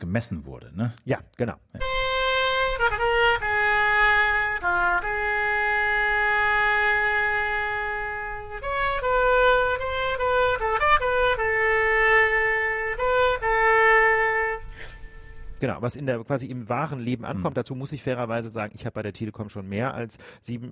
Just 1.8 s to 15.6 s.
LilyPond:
\new Staff \with { instrumentName = "oboe" } { \time 4/4 \tempo 4 = 150 c''2~ c''8 ais'16 gis'16 ais'4 | gis'2. f'4 | gis'1~ | gis'1~ |
gis'4 cis''4 b'2 | c''4 b'4 a'8 d''8 b'4 | a'1 | b'4 a'2. | }